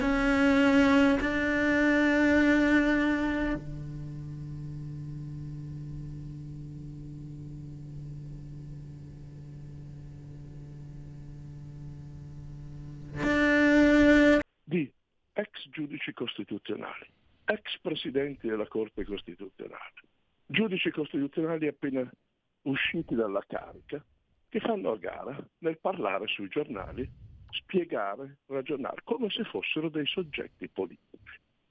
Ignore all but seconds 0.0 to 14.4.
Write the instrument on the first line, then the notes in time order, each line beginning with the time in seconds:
cello
0.00 C#4
1.20 D4
3.55 D3
13.23 D4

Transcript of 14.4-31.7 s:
di ex giudici costituzionali, ex presidenti della Corte Costituzionale, giudici costituzionali appena usciti dalla carica, che fanno a gara nel parlare sui giornali spiegare, ragionare, come se fossero dei soggetti politici.